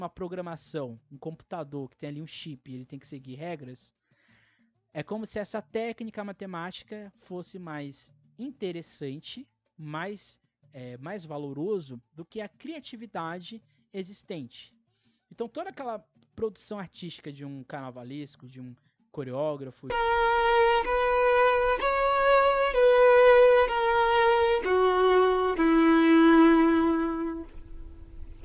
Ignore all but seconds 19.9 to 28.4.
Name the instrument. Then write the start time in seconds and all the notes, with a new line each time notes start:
violin
19.90 A#4
20.85 B4
21.80 C#5
22.73 B4
23.68 A#4
24.64 F#4
25.56 E4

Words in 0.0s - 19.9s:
uma programação, um computador que tem ali um chip, ele tem que seguir regras, é como se essa técnica matemática fosse mais interessante, mais, é, mais valoroso do que a criatividade existente. Então toda aquela produção artística de um carnavalesco, de um coreógrafo,